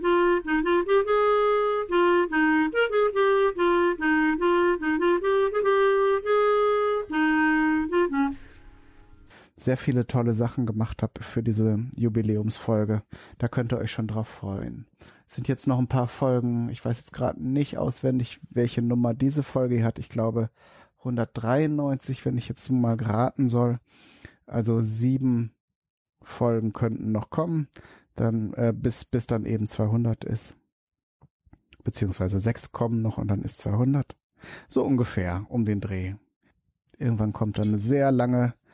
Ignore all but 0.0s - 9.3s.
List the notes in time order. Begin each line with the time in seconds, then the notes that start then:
0.00 F4
0.44 D#4
0.62 F4
0.85 G4
1.04 G#4
1.88 F4
2.28 D#4
2.72 A#4
2.89 G#4
3.12 G4
3.55 F4
3.97 D#4
4.37 F4
4.78 D#4
4.98 F4
5.20 G4
5.51 G#4
5.62 G4
6.22 G#4
7.09 D#4
7.88 F4
8.08 C#4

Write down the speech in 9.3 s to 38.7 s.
sehr viele tolle Sachen gemacht habe für diese Jubiläumsfolge. Da könnt ihr euch schon drauf freuen. Es sind jetzt noch ein paar Folgen. Ich weiß jetzt gerade nicht auswendig, welche Nummer diese Folge hat. Ich glaube 193, wenn ich jetzt mal geraten soll. Also sieben Folgen könnten noch kommen, dann äh, bis bis dann eben 200 ist. Beziehungsweise sechs kommen noch und dann ist 200. So ungefähr um den Dreh. Irgendwann kommt dann eine sehr lange